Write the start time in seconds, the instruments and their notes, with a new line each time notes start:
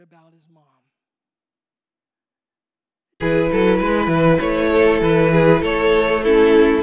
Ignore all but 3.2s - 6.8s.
3.20 cello E3, viola E4, violin G#4 B4
3.52 cello F#3, violin A4
3.78 cello G#3, violin B4
4.07 cello E3
4.39 cello A3, violin C#5
4.72 violin A4
5.01 cello E3, violin B4
5.31 violin G#4
5.60 cello A3, violin A4 C#5
6.23 viola C#4, violin E4 A4